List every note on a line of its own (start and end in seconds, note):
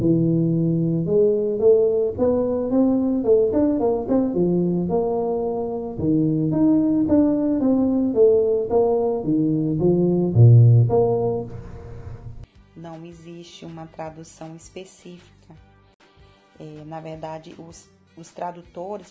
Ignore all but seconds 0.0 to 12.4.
0.00 1.05 E3
1.05 1.59 G#3
1.59 2.14 A3
2.18 2.70 B3
2.70 3.24 C4
3.24 3.51 A3
3.53 3.80 D4
3.80 4.07 A#3
4.08 4.34 C4
4.34 4.88 F3
4.89 5.98 A#3
5.98 6.51 D#3
6.51 7.06 D#4
7.08 7.60 D4
7.60 8.14 C4
8.14 8.69 A3
8.70 9.24 A#3
9.24 9.78 D#3
9.79 10.34 F3
10.34 10.88 A#2
10.89 11.44 A#3